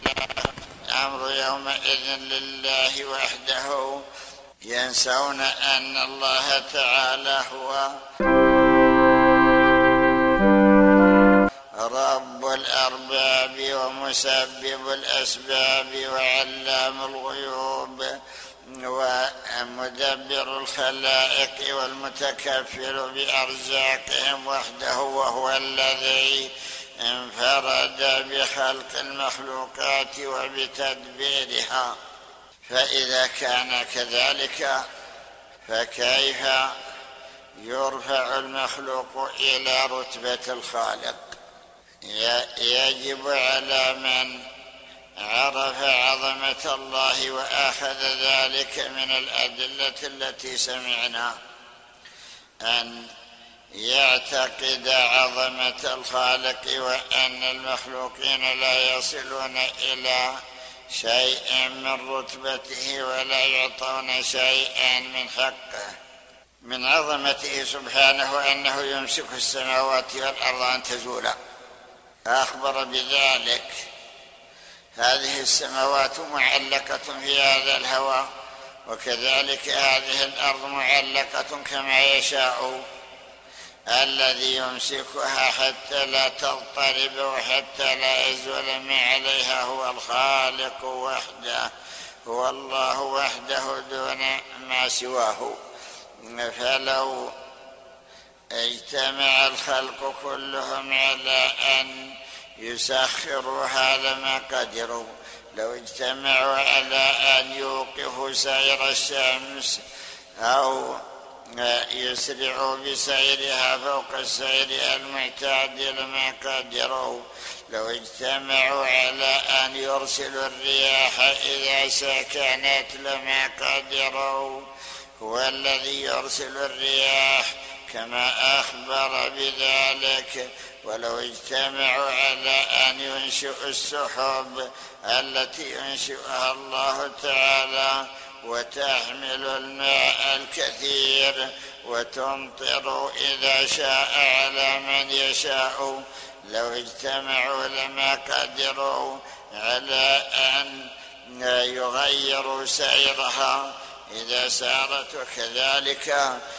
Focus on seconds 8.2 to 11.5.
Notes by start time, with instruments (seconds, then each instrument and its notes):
8.20 bassoon C3, clarinet E4, oboe G4, flute C5
10.38 bassoon G3, clarinet D4, flute B4
10.96 oboe F4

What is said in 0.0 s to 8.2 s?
الأمر يومئذ لله وحده. ينسون أن الله تعالى هو